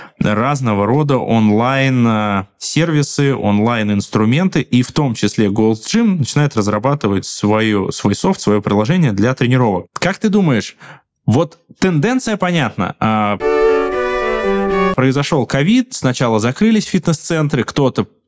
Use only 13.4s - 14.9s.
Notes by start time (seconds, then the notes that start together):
13.40 D4 F#4 A4 D5
13.66 C#4
13.91 B3 B4
14.19 A3
14.41 G3 G4
14.71 F#3 C#5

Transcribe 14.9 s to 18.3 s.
Произошел ковид, сначала закрылись фитнес-центры, кто-то